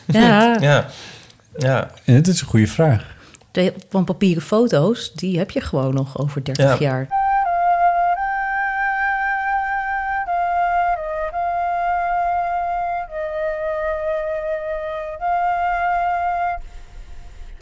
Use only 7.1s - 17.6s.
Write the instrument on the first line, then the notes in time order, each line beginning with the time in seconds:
flute
7.10 G5
7.44 F5
8.15 G5
10.26 F5
10.95 D#5
11.32 F5
13.07 D#5
15.18 F5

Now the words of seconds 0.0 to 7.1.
Ja. ja. Ja. En het is een goede vraag. De, van papieren foto's, die heb je gewoon nog over 30 Ja. jaar.